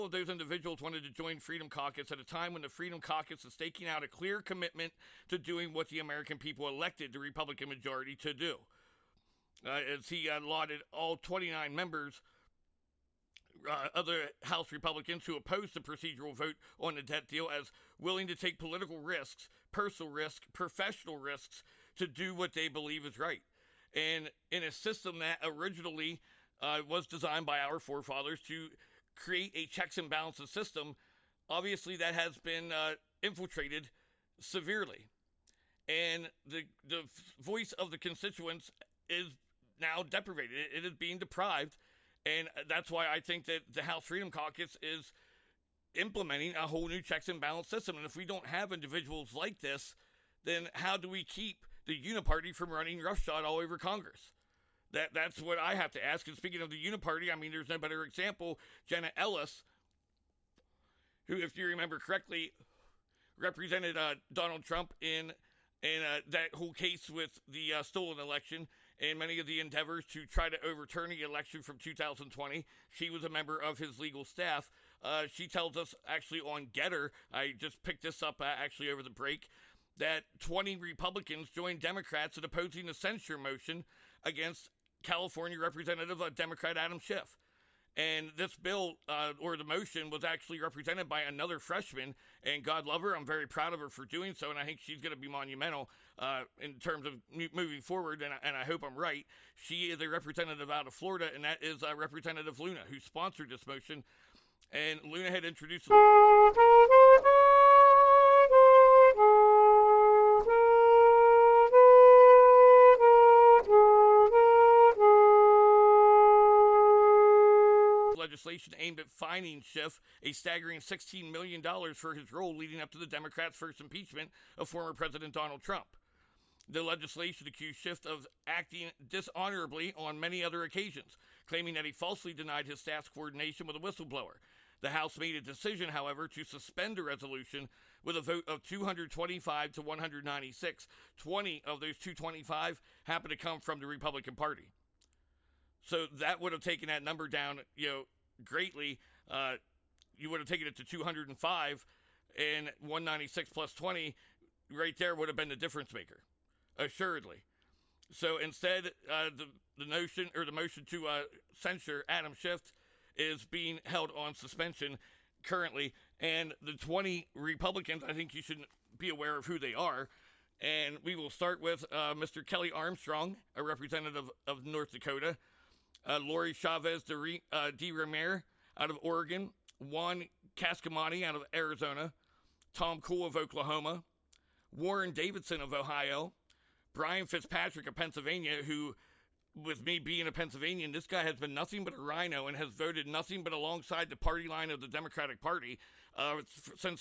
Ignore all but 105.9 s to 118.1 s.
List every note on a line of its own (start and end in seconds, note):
105.90 106.51 G#4
106.55 106.87 A#4
106.87 107.19 C5
107.21 108.49 C#5
108.49 109.13 C5
109.13 110.42 G#4
110.45 111.70 A#4
111.70 112.96 B4
112.96 113.61 A#4
113.66 114.29 G#4
114.29 114.94 A#4
114.95 118.15 G#4